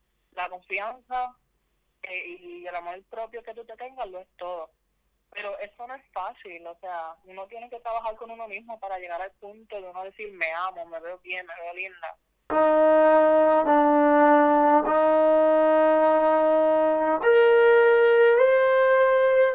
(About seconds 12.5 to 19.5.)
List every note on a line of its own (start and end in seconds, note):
12.50 13.66 D#4
13.66 14.83 D4
14.85 17.21 D#4
17.22 18.38 A#4
18.38 19.55 C5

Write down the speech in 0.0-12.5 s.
la confianza eh, y el amor propio que tú te tengas lo es todo. Pero eso no es fácil, o sea, uno tiene que trabajar con uno mismo para llegar al punto de uno decir, me amo, me veo bien, me veo linda.